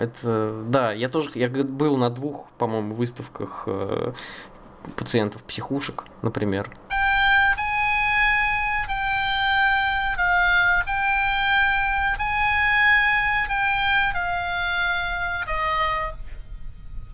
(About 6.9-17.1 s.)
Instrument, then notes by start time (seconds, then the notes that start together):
oboe
6.90 G5
7.57 G#5
8.88 G5
10.17 F5
10.87 G5
12.18 G#5
13.49 G5
14.14 F5
15.46 D#5